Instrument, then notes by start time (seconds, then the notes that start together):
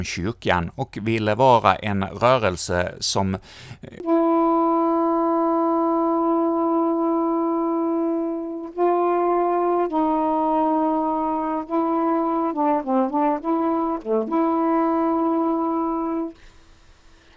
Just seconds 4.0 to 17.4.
saxophone
4.00 E4
8.72 F4
9.87 D#4
11.66 E4
12.53 D4
12.83 C4
13.10 D4
13.40 E4
14.02 A3
14.28 E4